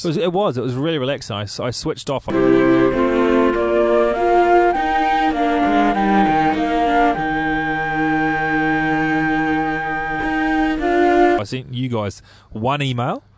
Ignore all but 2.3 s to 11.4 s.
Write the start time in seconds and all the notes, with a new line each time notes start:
2.30 C3 E4 G4 C5
2.91 A3 C4 F4
3.53 A#3 D5
4.11 F4 A#4 F5
4.71 D#4 G5
5.31 A#3 D4 F5
5.66 G#3
5.93 G3 D#4 G5
6.27 D#3
6.54 A#3 F5
6.86 D4
7.14 D#3 D#4 G5
10.22 D#4
10.78 D4 F4 F5